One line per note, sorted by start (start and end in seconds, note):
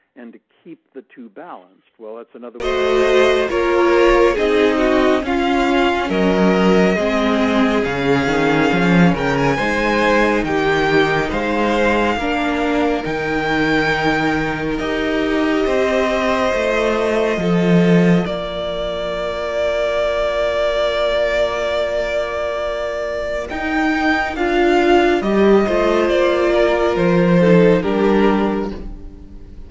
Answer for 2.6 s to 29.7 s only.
2.60 3.48 A3
2.60 3.47 F#4
2.60 3.49 C5
2.60 3.47 D#5
3.49 4.36 A#3
3.49 4.36 F4
3.49 4.33 A#4
3.49 4.37 C#5
4.33 5.23 C4
4.33 5.22 D#4
4.33 4.76 G#4
4.33 5.25 D#5
4.77 5.20 F#4
5.22 6.96 C#4
5.22 6.09 C#4
5.22 6.08 F4
5.22 6.10 F5
6.08 6.96 F#3
6.08 6.95 A#4
6.08 7.84 D#5
6.95 7.83 G#3
6.95 7.83 C4
6.95 9.12 G#4
7.83 8.26 C#3
7.83 9.57 C#4
7.83 9.14 F5
8.26 8.69 D#3
8.72 9.13 F3
9.13 9.57 C#3
9.13 9.56 A#4
9.13 9.37 G5
9.37 10.44 G#5
9.56 10.44 G#3
9.56 12.20 D#4
9.56 10.43 C5
10.44 11.30 D#3
10.44 11.28 G4
10.44 11.31 G5
11.28 12.16 G#3
11.28 12.15 C5
11.28 13.04 F5
12.16 13.03 A#3
12.16 13.03 D4
12.16 15.65 A#4
13.03 14.78 D#3
13.03 14.77 D#4
13.03 14.78 G5
14.78 15.65 D#4
14.78 16.51 G4
14.78 18.25 D#5
15.65 16.53 C4
15.65 17.39 C5
16.51 17.37 A3
16.51 23.47 F4
17.37 18.24 F3
17.37 18.25 A4
18.25 23.49 A#3
18.25 25.64 A#4
18.25 23.47 D5
23.49 24.35 D#4
23.49 24.37 D#4
23.49 24.36 G5
24.35 25.21 D4
24.35 25.22 F4
24.35 25.21 F5
25.21 25.65 G3
25.21 25.66 G4
25.21 26.08 D#5
25.65 26.10 A3
25.65 27.40 F4
25.65 26.52 C5
26.08 26.96 A#3
26.08 26.95 D5
26.54 27.40 A#4
26.96 27.83 F3
26.96 27.82 C5
27.40 27.83 D#4
27.40 27.82 A4
27.82 28.71 G3
27.82 28.70 D4
27.82 28.69 G4
27.82 28.69 A#4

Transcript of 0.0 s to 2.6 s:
and to keep the two balanced. Well, that's another